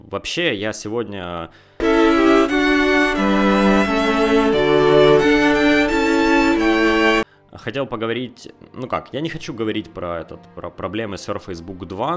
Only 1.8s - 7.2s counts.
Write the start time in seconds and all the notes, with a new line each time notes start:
1.80 C#4 E4 A4 E5
2.15 G4
2.48 D4 F#4 F#5
3.15 G3 B4 E5
3.85 A3 C#4 A4
4.52 D3 F#4 D5
5.19 D4 F#5
5.54 G5
5.87 C#4 E4 A5
6.55 A3 C#5 G5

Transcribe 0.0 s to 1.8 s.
Вообще, я сегодня